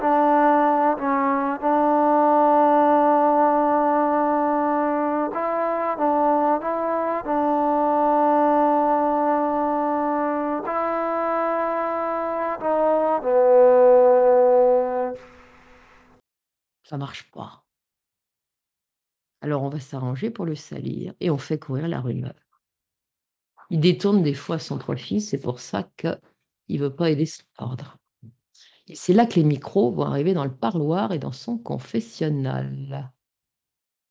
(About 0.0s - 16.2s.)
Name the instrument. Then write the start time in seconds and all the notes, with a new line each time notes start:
trombone
0.00 D4
0.97 C#4
1.60 D4
5.34 E4
5.97 D4
6.60 E4
7.25 D4
10.66 E4
12.60 D#4
13.22 B3